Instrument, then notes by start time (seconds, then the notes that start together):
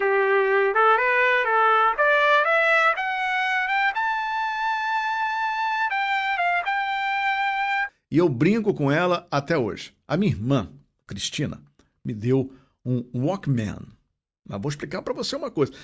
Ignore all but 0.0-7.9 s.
trumpet
0.00 G4
0.74 A4
0.97 B4
1.44 A4
1.97 D5
2.45 E5
2.96 F#5
3.68 G5
3.95 A5
5.90 G5
6.37 F5
6.65 G5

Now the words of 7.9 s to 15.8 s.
e eu brinco com ela até hoje. A minha irmã, Cristina, me deu um Walkman. Mas vou explicar para você uma coisa.